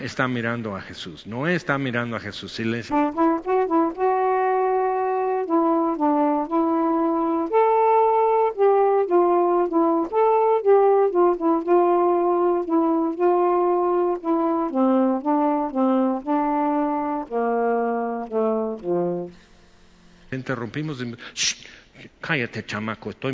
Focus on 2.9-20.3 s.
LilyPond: \new Staff \with { instrumentName = "saxophone" } { \time 4/4 \tempo 4 = 117 d'8 e'8 fis'8 e'8 fis'2~ | fis'4 e'4 d'4 e'4~ | e'4 a'2 g'4 | f'4~ f'16 e'8. a'4 g'4 |
f'8 e'8 f'2 e'4 | f'2 e'4 c'4 | d'4 c'4 d'2 | ais2 a4 f4 | }